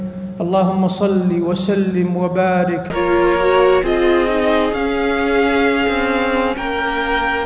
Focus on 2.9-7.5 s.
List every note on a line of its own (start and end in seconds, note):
2.90 3.82 A#3
2.90 3.38 F4
2.90 3.81 A#4
2.90 3.84 C#5
3.38 3.83 F#4
3.82 4.72 C4
3.82 4.27 F4
3.82 6.55 G#4
3.82 4.73 D#5
4.27 4.73 D#4
4.72 5.86 C#4
4.72 7.46 C#4
4.72 6.55 F5
5.88 6.56 C4
6.56 7.46 A#3
6.56 7.46 A#4
6.56 7.46 G5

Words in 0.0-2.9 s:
اللهم صل وسلم وبارك